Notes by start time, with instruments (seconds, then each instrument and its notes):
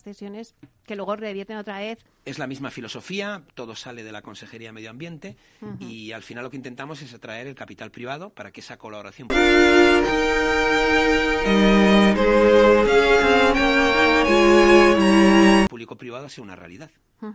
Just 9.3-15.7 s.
9.30 cello D4, viola F4, violin A#4 F5
10.03 viola D#4, cello D#4, violin G5
11.44 cello G3, violin D#5
12.15 cello G#3, violin G#4 C5
12.85 cello C#4, viola C#4, violin F5
13.21 cello C4
13.53 cello A#3, violin C#5 G5
13.94 viola D#4
14.24 cello G#3, viola F4, violin G#5
14.94 cello G3, viola E4, violin A#5